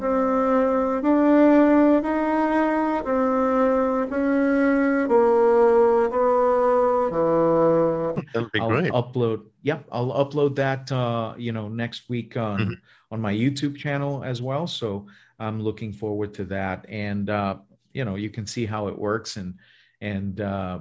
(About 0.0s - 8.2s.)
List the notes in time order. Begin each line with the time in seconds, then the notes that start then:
0.00 C4
1.02 D4
2.02 D#4
3.04 C4
4.10 C#4
5.08 A#3
6.10 B3
7.10 E3